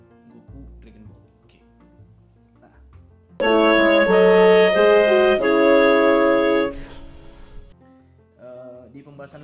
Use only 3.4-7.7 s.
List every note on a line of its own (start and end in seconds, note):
3.40 3.74 A3
3.40 4.06 E4
3.40 4.06 C#5
3.40 4.73 C#5
3.77 4.06 G#3
4.06 4.72 F#3
4.06 4.72 A4
4.06 5.41 D#5
4.73 5.37 G#3
4.73 5.07 G#4
4.73 5.39 C5
5.07 5.39 F#4
5.37 6.68 C#3
5.37 6.71 E4
5.37 6.71 G#4
5.37 6.72 C#5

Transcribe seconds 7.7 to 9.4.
eh, di pembahasan